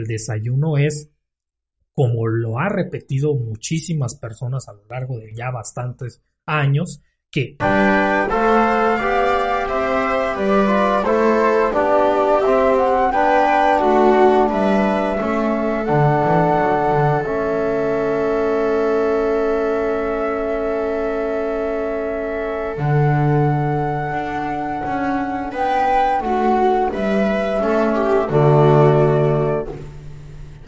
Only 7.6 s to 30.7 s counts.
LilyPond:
<<
  \new Staff \with { instrumentName = "flute" } { \time 4/4 \tempo 4 = 87 g''4 f''2 e''4 | d''4 c''4 d''4 e''8 fis''8 | g''4 fis''4 e''2 | fis''2 e''2~ |
e''1~ | e''2 fis''2~ | fis''2 g''4 fis''4 | e''2 d''2 | }
  \new Staff \with { instrumentName = "viola" } { \time 4/4 b'4 c''4 d''4 c''4 | b'4 a'4 g'2 | b'4 fis'4 b'4 a'4~ | a'1~ |
a'1~ | a'1~ | a'2 b'4 fis'4 | b'4 a'8 g'8 fis'2 | }
  \new Staff \with { instrumentName = "trombone" } { \time 4/4 d'4 a'4 g'2~ | g'8 f'8 e'4 d'4 c'4 | d'2. cis'4 | d'2 cis'2~ |
cis'1~ | cis'2 d'2~ | d'1~ | d'4 cis'4 a2 | }
  \new Staff \with { instrumentName = "double bass" } { \time 4/4 g4 a4 b4 c'4 | g4 a4 b4 c'4 | b4 a4 g4 a4 | d8 e8 fis8 d8 a2~ |
a1~ | a2 d2 | d'4 cis'4 b4 a4 | g4 a4 d2 | }
>>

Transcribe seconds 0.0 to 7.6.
el desayuno es, como lo ha repetido muchísimas personas a lo largo de ya bastantes años, que